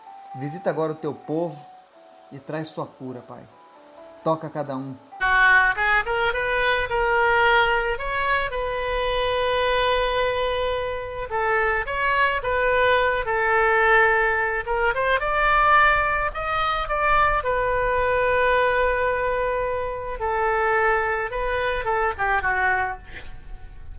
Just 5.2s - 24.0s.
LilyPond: \new Staff \with { instrumentName = "oboe" } { \time 4/4 \tempo 4 = 108 fis'4 gis'8 ais'8 b'4 ais'4~ | ais'4 cis''4 b'2~ | b'2. a'4 | cis''4 b'4. a'4.~ |
a'4 ais'8 c''8 d''2 | dis''4 d''4 b'2~ | b'2. a'4~ | a'4 b'4 a'8 g'8 fis'4 | }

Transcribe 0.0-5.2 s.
Visita agora o teu povo e traz tua cura, Pai. Toca cada um,